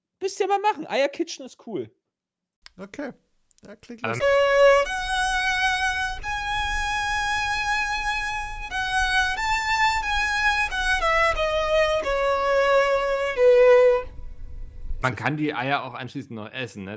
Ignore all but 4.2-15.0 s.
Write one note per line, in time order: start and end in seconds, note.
4.20 4.85 C#5
4.85 6.18 F#5
6.23 8.70 G#5
8.70 9.36 F#5
9.36 10.02 A5
10.02 10.69 G#5
10.71 11.01 F#5
11.01 11.34 E5
11.35 12.02 D#5
12.03 13.36 C#5
13.36 14.02 B4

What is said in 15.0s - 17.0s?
man kann die Eier auch anschließend noch essen, ne?